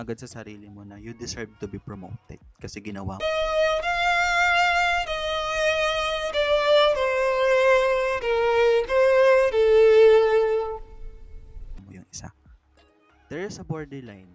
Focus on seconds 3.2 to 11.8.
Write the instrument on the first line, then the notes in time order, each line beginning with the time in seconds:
violin
3.20 D#5
3.82 F5
5.06 D#5
6.33 D5
6.94 C5
8.21 A#4
8.88 C5
9.51 A4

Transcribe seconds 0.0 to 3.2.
agad sa sarili mo na you deserve to be promoted kasi ginawa